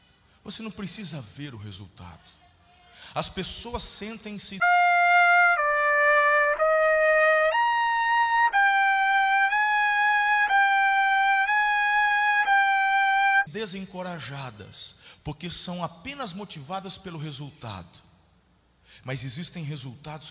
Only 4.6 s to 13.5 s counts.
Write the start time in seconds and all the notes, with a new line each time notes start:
4.60 F5
5.57 D5
6.58 D#5
7.51 A#5
8.52 G5
9.50 G#5
10.48 G5
11.46 G#5
12.45 G5